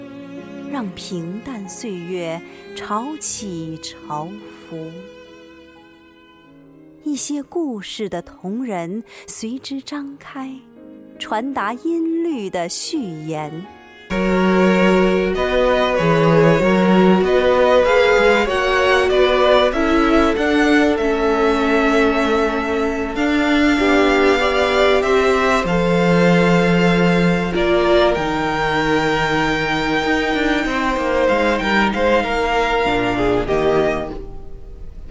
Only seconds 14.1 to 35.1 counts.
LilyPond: <<
  \new Staff \with { instrumentName = "violin" } { \time 4/4 \tempo 4 = 96 cis''2 dis''4 cis''4~ | cis''4 dis''4 f''4 fis''4 | d''4 e''4 fis''4 e''4~ | e''2~ e''8 f''4.~ |
f''4. e''4 f''4.~ | f''4. d''4 g''4.~ | g''2.~ g''8 f''8 | g''8 f''2~ f''8 dis''4 | }
  \new Staff \with { instrumentName = "violin" } { \time 4/4 ais'2 b'2 | ais'4 b'2 cis''4 | b'4 a'2.~ | a'2.~ a'8 g'8~ |
g'8 d''4 c''2~ c''8~ | c''4. ais'2~ ais'8~ | ais'2~ ais'8 c''4. | ais'8 c''8 ais'4. gis'8 g'4 | }
  \new Staff \with { instrumentName = "viola" } { \time 4/4 fis'2. gis'4 | fis'2 gis'4 fis'4~ | fis'4 e'4 d'4 cis'4~ | cis'2~ cis'8 d'4.~ |
d'8 g'2 a'4.~ | a'4. f'4 dis'4.~ | dis'1~ | dis'2 d'4 ais4 | }
  \new Staff \with { instrumentName = "cello" } { \time 4/4 fis2 b4 e4 | fis4 b4 ais8 gis8 ais4 | b4 cis'4 d'4 a4~ | a2~ a8 d'4 b8~ |
b4. c'4 f4.~ | f4. ais4 dis4.~ | dis4. dis'8 d'8 c'8 ais8 gis8 | g8 gis8 ais4 ais,4 dis4 | }
>>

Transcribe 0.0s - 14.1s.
让平淡岁月潮起潮伏。一些故事的同人随之张开，传达音律的序言。